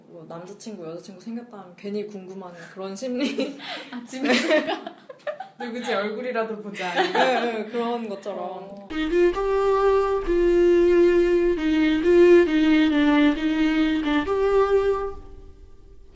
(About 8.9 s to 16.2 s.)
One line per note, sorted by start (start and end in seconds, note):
8.90 9.10 D#4
9.10 9.33 F4
9.34 10.23 G4
10.26 11.57 F4
11.57 12.01 D#4
12.03 12.46 F4
12.46 12.91 D#4
12.91 13.35 D4
13.36 14.03 D#4
14.04 14.26 D4
14.26 15.14 G4